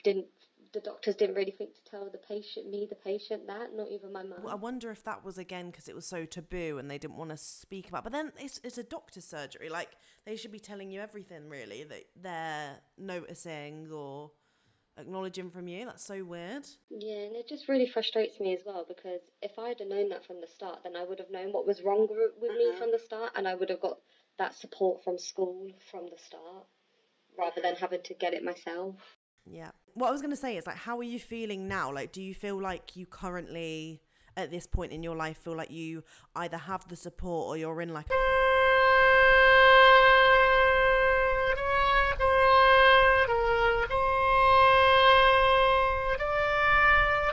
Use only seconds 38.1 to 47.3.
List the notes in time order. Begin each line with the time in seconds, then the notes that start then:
38.10 C5
41.56 C#5
42.19 C5
43.28 A#4
43.90 C5
46.18 D5